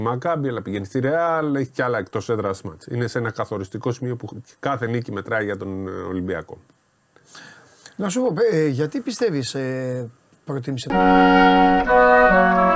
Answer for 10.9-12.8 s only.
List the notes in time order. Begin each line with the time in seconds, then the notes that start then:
10.90 F#3 C#4 A#4 F#5
11.84 B3 F#4 D#5
12.28 F#3 A#3 C#5
12.55 E4